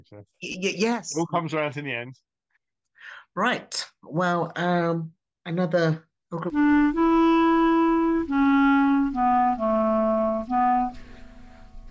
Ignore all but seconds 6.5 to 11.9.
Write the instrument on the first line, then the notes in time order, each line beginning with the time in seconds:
clarinet
6.50 D4
6.93 E4
8.26 C#4
9.12 B3
9.56 A3
10.47 B3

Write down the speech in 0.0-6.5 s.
So it Y- yes, all comes around in the end. Right. Well, um, another